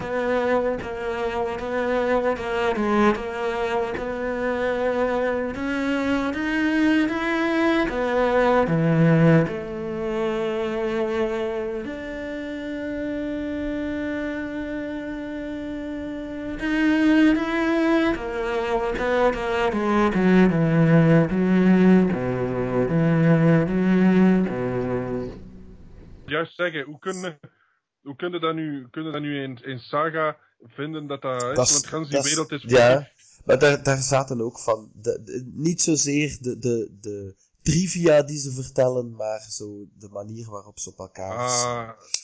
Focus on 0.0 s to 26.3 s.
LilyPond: \new Staff \with { instrumentName = "cello" } { \time 4/4 \tempo 4 = 76 b4 ais4 b4 ais8 gis8 | ais4 b2 cis'4 | dis'4 e'4 b4 e4 | a2. d'4~ |
d'1~ | d'4 dis'4 e'4 ais4 | b8 ais8 gis8 fis8 e4 fis4 | b,4 e4 fis4 b,4 | }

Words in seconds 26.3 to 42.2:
juist zeggen, hoe kunnen, hoe kunnen dat nu, kunnen dat nu in, in Saga vinden dat dat? Dat is- Want die dat wereld is Ja, maar daar, daar zaten ook van, de, de- niet zozeer de, de, de trivia die ze vertellen, maar zo de manier waarop ze op elkaar Ah,